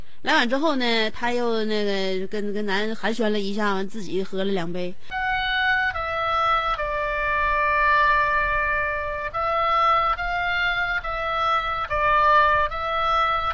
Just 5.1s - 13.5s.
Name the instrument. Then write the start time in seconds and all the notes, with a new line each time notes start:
oboe
5.10 F#5
5.94 E5
6.77 D5
9.33 E5
10.16 F5
11.03 E5
11.89 D5
12.69 E5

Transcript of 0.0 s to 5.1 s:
来晚之后呢，他又那个跟跟咱寒暄了一下，完自己喝了两杯，